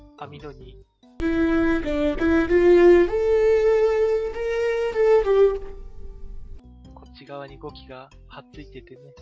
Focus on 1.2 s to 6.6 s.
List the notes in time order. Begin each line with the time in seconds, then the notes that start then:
1.20 E4
1.84 D4
2.19 E4
2.48 F4
3.08 A4
4.33 A#4
4.93 A4
5.24 G4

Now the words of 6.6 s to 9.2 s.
こっち側にゴキがはっついててね、